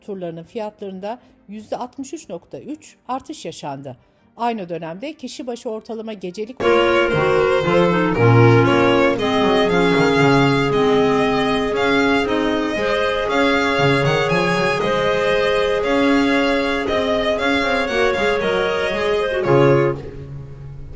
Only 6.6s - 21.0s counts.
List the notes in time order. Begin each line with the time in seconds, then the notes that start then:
6.60 A#3 F4 A#4 C#5
7.08 D#3 C5
7.16 F#4
7.62 F3 F4 A4
7.89 D#4
8.13 A#2 C#4 F4 A#4
8.64 A#3 C#5
9.16 G#3 C4 G#4 D#5
9.42 F#3
9.67 F3 C#4 F5
9.96 D#3
10.19 C#3
10.70 G#3 C4 D#5
11.71 C#4 F5
12.23 C4 D#4 D#5
12.75 G#3 G#4 C5
13.28 C#4 C#5 F5
13.78 C#3
14.04 D#3 F#5
14.29 F3 G#5
14.54 F#3
14.79 G#3 C5 D#5
15.83 C#4 C#5 F5
16.87 C4 D#5
17.38 C#4 C#5 F5
17.62 C4
17.87 A#3 F#4 F#5
18.13 G#3 G#4 F5
18.40 F#3 A#4 D#5
18.91 G#3 G#4
19.19 C5
19.31 F#4
19.43 C#3 F4 G#4 C#5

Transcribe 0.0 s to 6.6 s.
turlarının fiyatlarında %63.3 artış yaşandı. Aynı dönemde kişi başı ortalama gecelik